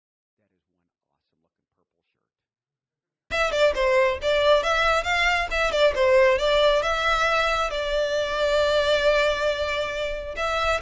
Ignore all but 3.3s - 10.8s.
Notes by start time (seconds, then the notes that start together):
3.31 E5
3.51 D5
3.74 C5
4.21 D5
4.63 E5
5.03 F5
5.51 E5
5.71 D5
5.95 C5
6.38 D5
6.82 E5
7.70 D5
10.36 E5